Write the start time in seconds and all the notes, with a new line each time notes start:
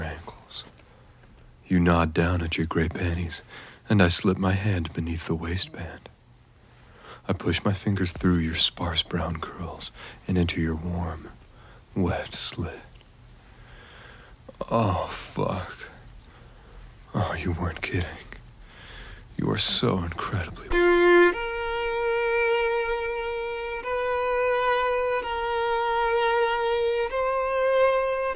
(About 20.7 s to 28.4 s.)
20.72 F4
21.32 A#4
23.82 B4
25.22 A#4
27.10 C5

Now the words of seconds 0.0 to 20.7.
ankles. You nod down at your gray panties, and I slip my hand beneath the waistband. I push my fingers through your sparse brown curls and into your warm, wet slit. Oh, fuck. Oh, you weren't kidding. You are so incredibly